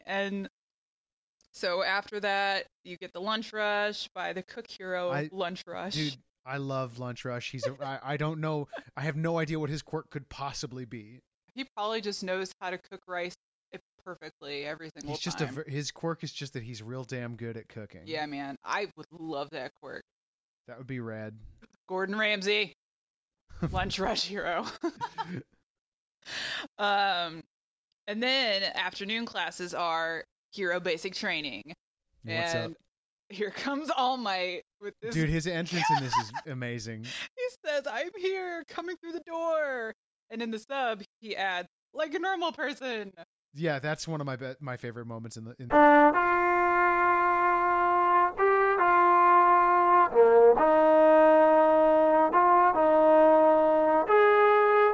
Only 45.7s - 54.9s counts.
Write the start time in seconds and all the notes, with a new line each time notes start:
45.71 D4
46.13 F4
48.38 G4
48.79 F4
50.11 A#3
50.58 D#4
52.32 F4
52.74 D#4
54.07 G#4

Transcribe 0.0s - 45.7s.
And so after that you get the lunch rush by the cook hero I- lunch rush Dude, I love Lunch Rush. He's a, I, I don't know. I have no idea what his quirk could possibly be. he probably just knows how to cook rice perfectly every single He's just a time ver- his quirk is just that he's real damn good at cooking. yeah man i would love that quirk That would be rad. gordon ramsay lunch rush hero um and then afternoon classes are hero basic training What's and up? here comes all might with this Dude, his entrance in this is amazing. he says, I'm here, coming through the door. And in the sub, he adds, like a normal person. Yeah, that's one of my be- my favorite moments in the in